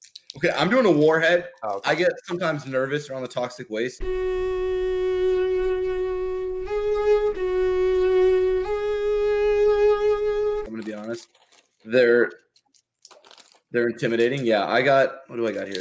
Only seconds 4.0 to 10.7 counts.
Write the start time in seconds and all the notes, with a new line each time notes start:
4.02 F#4
6.66 G#4
7.36 F#4
8.64 G#4